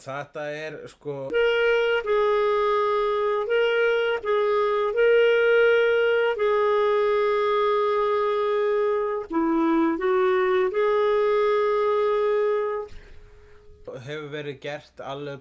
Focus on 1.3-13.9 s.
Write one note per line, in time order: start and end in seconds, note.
1.30 2.02 A#4
2.03 3.46 G#4
3.46 4.18 A#4
4.23 4.93 G#4
4.93 6.36 A#4
6.36 9.25 G#4
9.30 9.97 E4
9.97 10.70 F#4
10.70 12.87 G#4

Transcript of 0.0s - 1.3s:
þetta er sko,